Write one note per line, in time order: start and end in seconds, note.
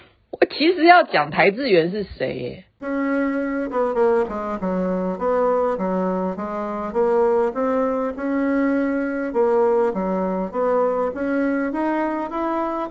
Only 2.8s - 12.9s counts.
2.81 3.70 C#4
3.70 3.94 B3
3.94 4.24 A#3
4.29 4.58 G#3
4.60 5.18 F#3
5.18 5.77 B3
5.78 6.36 F#3
6.36 6.92 G#3
6.92 7.52 A#3
7.54 8.13 C4
8.16 9.33 C#4
9.33 9.92 A#3
9.93 10.51 F#3
10.51 11.11 B3
11.14 11.72 C#4
11.72 12.30 D#4
12.30 12.89 E4